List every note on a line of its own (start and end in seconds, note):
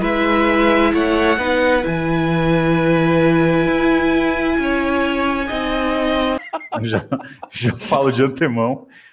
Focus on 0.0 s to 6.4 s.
0.00 0.92 G#3
0.00 1.36 E4
0.00 0.91 B4
0.00 0.93 E5
0.93 1.37 A3
0.93 1.38 C#5
0.93 1.85 F#5
1.37 1.83 B3
1.37 1.82 D#4
1.37 4.56 B4
1.82 3.66 E3
1.82 5.45 E4
1.82 6.38 G#5
3.66 4.57 E4
4.58 5.49 C#4
4.58 5.47 C#5
5.47 6.38 C4
5.47 6.38 D#4
5.47 6.38 D#5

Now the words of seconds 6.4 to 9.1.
já, já falo de antemão.